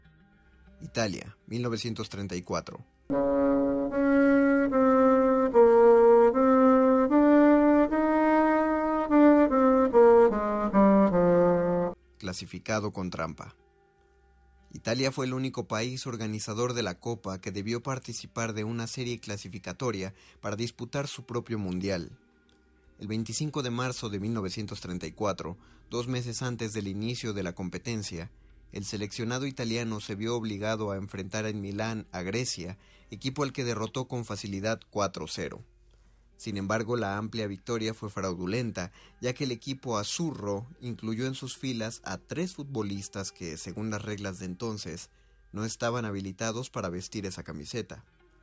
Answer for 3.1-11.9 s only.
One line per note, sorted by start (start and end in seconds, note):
3.10 3.89 C#3
3.89 4.69 C#4
4.70 5.50 C4
5.53 6.32 A#3
6.32 7.08 C4
7.08 7.88 D4
7.89 9.09 D#4
9.09 9.49 D4
9.49 9.89 C4
9.92 10.29 A#3
10.29 10.69 G#3
10.72 11.10 G3
11.10 11.90 F3